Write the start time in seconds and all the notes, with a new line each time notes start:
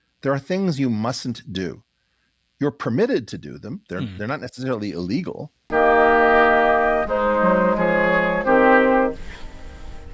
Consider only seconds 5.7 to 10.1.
5.70 D#3 A#3 G4 D#5
7.05 G#3 D#4 C5
7.41 F#3
7.76 F3 G#4 C#5
8.44 D#3 C4 G4 C5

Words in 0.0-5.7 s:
There are things you mustn't do. You're permitted to do them. They're hmm. they're not necessarily illegal.